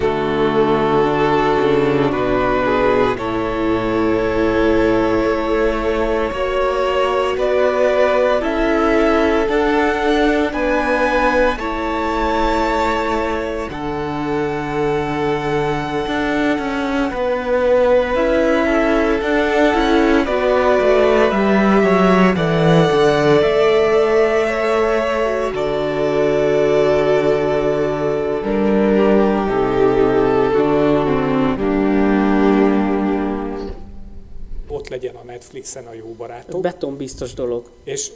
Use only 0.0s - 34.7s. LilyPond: <<
  \new Staff \with { instrumentName = "violin" } { \time 4/4 \tempo 4 = 57 a'2 b'4 cis''4~ | cis''2. d''4 | e''4 fis''4 gis''4 a''4~ | a''4 fis''2.~ |
fis''4~ fis''16 e''4 fis''4 d''8.~ | d''16 e''4 fis''4 e''4.~ e''16~ | e''16 d''2~ d''8. ais'4 | a'2 g'2 | }
  \new Staff \with { instrumentName = "violin" } { \time 4/4 fis'2~ fis'8 gis'8 a'4~ | a'2 cis''4 b'4 | a'2 b'4 cis''4~ | cis''4 a'2.~ |
a'16 b'4. a'4. b'8.~ | b'8. cis''8 d''2 cis''8.~ | cis''16 a'2.~ a'16 g'8~ | g'4 fis'4 d'2 | }
  \new Staff \with { instrumentName = "viola" } { \time 4/4 a4 d'2 e'4~ | e'2 fis'2 | e'4 d'2 e'4~ | e'4 d'2.~ |
d'4~ d'16 e'4 d'8 e'8 fis'8.~ | fis'16 g'4 a'2~ a'8. | fis'2. d'4 | dis'4 d'8 c'8 ais2 | }
  \new Staff \with { instrumentName = "cello" } { \time 4/4 d4. cis8 b,4 a,4~ | a,4 a4 ais4 b4 | cis'4 d'4 b4 a4~ | a4 d2~ d16 d'8 cis'16~ |
cis'16 b4 cis'4 d'8 cis'8 b8 a16~ | a16 g8 fis8 e8 d8 a4.~ a16~ | a16 d2~ d8. g4 | c4 d4 g2 | }
>>